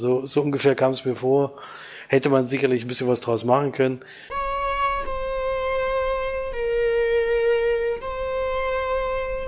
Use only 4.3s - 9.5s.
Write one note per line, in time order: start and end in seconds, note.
4.30 5.04 C#5
5.05 6.52 C5
6.52 8.00 A#4
8.00 9.48 C5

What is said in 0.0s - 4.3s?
So, so ungefähr kam es mir vor. Hätte man sicherlich ein bisschen was draus machen können.